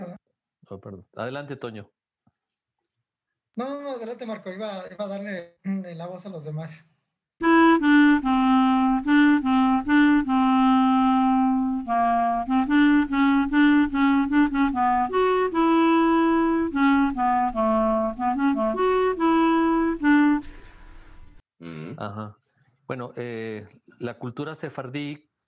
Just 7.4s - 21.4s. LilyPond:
\new Staff \with { instrumentName = "clarinet" } { \time 4/4 \tempo 4 = 148 e'4 d'4 c'2 | d'4 c'4 d'4 c'4~ | c'2. ais4~ | ais8 c'8 d'4 cis'4 d'4 |
cis'4 d'8 cis'8 b4 fis'4 | e'2. cis'4 | b4 a4. b8 cis'8 a8 | fis'4 e'2 d'4 | }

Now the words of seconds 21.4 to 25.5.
Ajá. Bueno, eh, la cultura sefardí